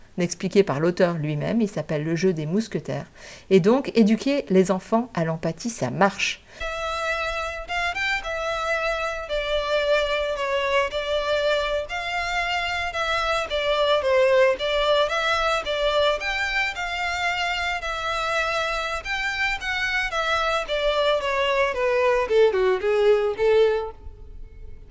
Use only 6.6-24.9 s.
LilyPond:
\new Staff \with { instrumentName = "violin" } { \time 4/4 \tempo 4 = 111 e''2 f''8 g''8 e''4~ | e''4 d''2 cis''4 | d''4.~ d''16 f''2 e''16~ | e''8. d''4 c''4 d''4 e''16~ |
e''8. d''4 g''4 f''4~ f''16~ | f''8. e''2~ e''16 g''4 | fis''4 e''4 d''4 cis''4 | b'4 a'8 fis'8 gis'4 a'4 | }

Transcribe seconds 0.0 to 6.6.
expliqué par l'auteur lui-même, il s'appelle le jeu des mousquetaires. Et donc, éduquer les enfants à l'empathie, ça marche.